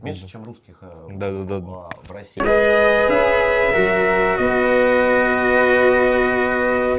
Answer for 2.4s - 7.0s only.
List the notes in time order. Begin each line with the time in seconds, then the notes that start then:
2.40 G#3 B4 D#5
2.46 G#4
3.08 C#4 E5
3.72 F#3 F#4 A#4
4.37 B3 B4 D#5